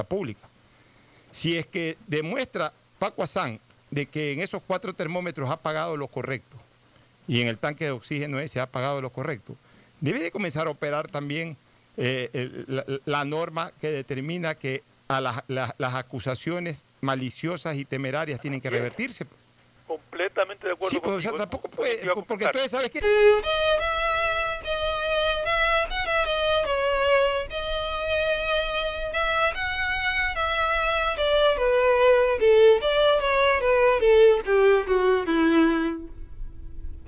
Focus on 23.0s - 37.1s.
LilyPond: \new Staff \with { instrumentName = "violin" } { \time 4/4 \tempo 4 = 147 gis'4 dis''4 e''2 | dis''2 e''4 fis''8 e''8 | dis''4 cis''2 dis''4~ | dis''2. e''4 |
fis''2 e''2 | d''4 b'2 a'4 | d''4 cis''4 b'4 a'4 | g'4 fis'4 e'2 | }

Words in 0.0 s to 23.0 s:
pública. Si es que demuestra Paco Azán de que en esos cuatro termómetros ha pagado lo correcto y en el tanque de oxígeno ese ha pagado lo correcto, debe de comenzar a operar también eh, el- la, la norma que determina que a las, acusaciones maliciosas y temerarias tienen que revertirse. Completamente de acuerdo Sí, pues, o sea, tampoco puede, porque entonces, ¿sabes qué?